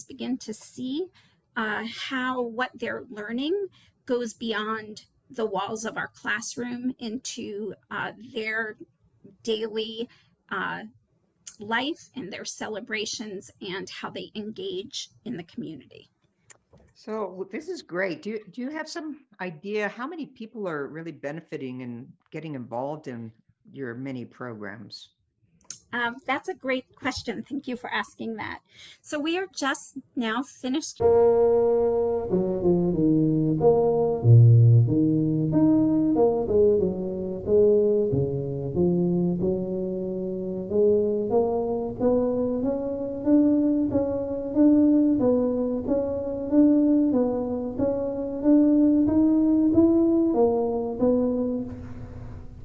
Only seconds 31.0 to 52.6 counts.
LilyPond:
\new Staff \with { instrumentName = "tuba" } { \time 4/4 \tempo 4 = 93 ais2 fis8 f8 dis4 | ais4 ais,4 dis4 dis'4 | ais8 gis8 fis4 gis4 cis4 | f4 fis2 gis4 |
ais4 b4 cis'4 d'4 | cis'4 d'4 b4 cis'4 | d'4 b4 cis'4 d'4 | dis'4 e'4 ais4 b4 | }